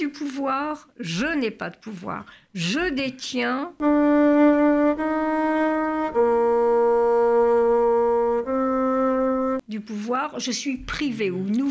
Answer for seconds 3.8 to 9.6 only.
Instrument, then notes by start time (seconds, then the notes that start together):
bassoon
3.80 D4
4.96 D#4
6.13 A#3
8.44 C4